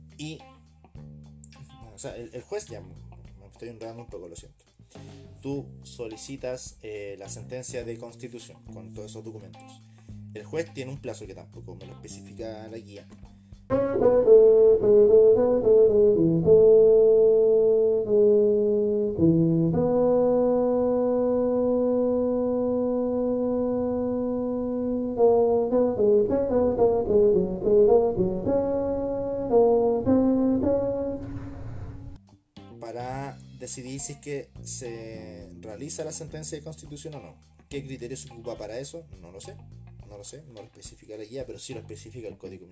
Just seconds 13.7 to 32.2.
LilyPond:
\new Staff \with { instrumentName = "tuba" } { \time 4/4 \tempo 4 = 110 cis'8 b8 a4 gis8 a8 b8 a8 | gis8 e8 a2. | gis2 e4 b4~ | b1~ |
b1~ | b4 ais4 b8 gis8 cis'8 b8 | ais8 gis8 fis8 gis8 ais8 fis8 cis'4~ | cis'4 ais4 c'4 cis'4 | }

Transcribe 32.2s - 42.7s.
para decidir si es que se realiza la sentencia de constitución o no. ¿Qué criterio se ocupa para eso? No lo sé. No lo sé, no lo especifica la guía, pero sí lo especifica el código de